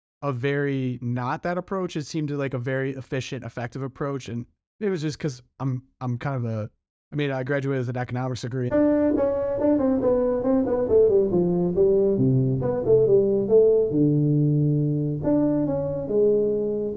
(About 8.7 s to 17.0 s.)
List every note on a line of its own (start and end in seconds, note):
8.70 9.14 D4
9.16 9.59 C#4
9.60 9.78 D4
9.78 10.00 C4
10.01 10.43 B3
10.43 10.64 C4
10.66 10.88 B3
10.88 11.08 A3
11.08 11.30 G3
11.31 11.75 F3
11.75 12.17 G3
12.17 12.61 C3
12.61 12.83 B3
12.85 13.06 A3
13.06 13.48 G3
13.48 13.90 A3
13.90 15.21 D3
15.23 15.66 D4
15.66 16.08 C#4
16.08 16.95 G#3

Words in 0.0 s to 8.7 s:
a very not that approach. It seemed like a very efficient, effective approach. And it was just because I'm, I'm kind of a, I mean, I graduated with an economics degree.